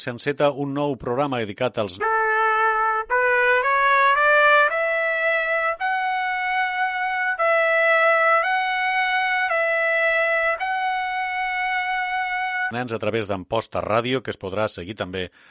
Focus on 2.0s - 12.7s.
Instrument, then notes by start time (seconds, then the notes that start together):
trumpet
2.00 A4
3.10 B4
3.62 C#5
4.15 D5
4.70 E5
5.79 F#5
7.37 E5
8.43 F#5
9.49 E5
10.59 F#5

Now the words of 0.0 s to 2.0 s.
s'enceta un nou programa dedicat als